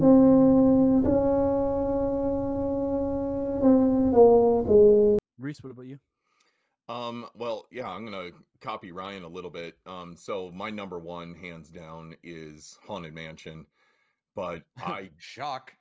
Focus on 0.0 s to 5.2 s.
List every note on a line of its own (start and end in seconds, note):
0.00 1.03 C4
1.04 3.61 C#4
3.61 4.12 C4
4.12 4.64 A#3
4.67 5.19 G#3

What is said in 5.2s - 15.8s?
Reis, what about you? Um, well, yeah, I'm gonna copy Ryan a little bit. Um, so my number one, hands down, is Haunted Mansion. But I Shock.